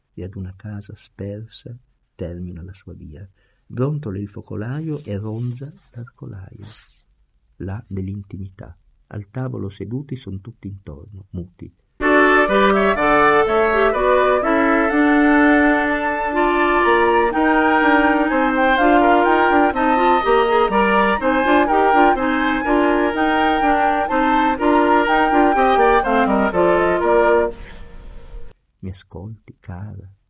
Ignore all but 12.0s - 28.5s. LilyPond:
<<
  \new Staff \with { instrumentName = "flute" } { \time 4/4 \tempo 4 = 124 d''4. e''8 fis''4 e''4 | d''4 e''4 fis''2 | a''2 ais''4 g''4~ | g''4 gis''8 g''8 f''4 g''4 |
a''4 ais''2 gis''4 | g''4 gis''2 g''4~ | g''4 a''4 ais''4 g''4~ | g''4 f''8 dis''8 d''8 dis''8 d''4 | }
  \new Staff \with { instrumentName = "oboe" } { \time 4/4 a'4 b'8 cis''8 d''4 cis''4 | b'4 a'2.~ | a'4 d''2 ais'4~ | ais'4 c''4. ais'4. |
dis''2 d''4 c''4 | ais'4 c''4 ais'2~ | ais'4 c''4 ais'2 | dis''8 d''8 c''8 ais'8 a'4 ais'4 | }
  \new Staff \with { instrumentName = "clarinet" } { \time 4/4 fis'4 g'4 a'4. g'8 | fis'4 e'4 d'2~ | d'4 f'2 dis'4~ | dis'2 f'2 |
dis'8 f'8 g'8 gis'8 ais'4 dis'8 f'8 | g'8 f'8 dis'4 f'4 dis'4 | d'4 dis'4 f'4 dis'8 f'8 | g'4 c'4 f'2 | }
  \new Staff \with { instrumentName = "bassoon" } { \time 4/4 d'4 g4 d4 a4 | b4 cis'4 d'2~ | d'2 ais4 dis'4 | d'4 c'4 d'4 dis'8 d'8 |
c'4 ais4 g4 c'8 d'8 | dis'8 d'8 c'4 d'4 dis'4 | d'4 c'4 d'4 dis'8 d'8 | c'8 ais8 a8 g8 f4 ais4 | }
>>